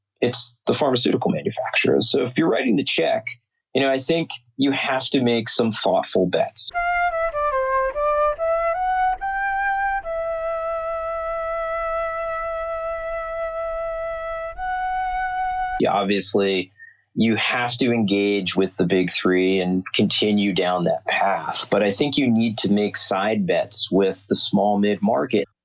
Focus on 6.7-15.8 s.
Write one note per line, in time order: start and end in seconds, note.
6.73 7.11 F5
7.11 7.31 E5
7.32 7.51 D5
7.51 7.92 C5
7.94 8.35 D5
8.38 8.74 E5
8.74 9.15 F#5
9.19 10.02 G5
10.03 14.55 E5
14.55 15.79 F#5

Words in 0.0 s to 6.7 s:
It's the pharmaceutical manufacturers. So if you're writing the check, you know, I think you have to make some thoughtful bets.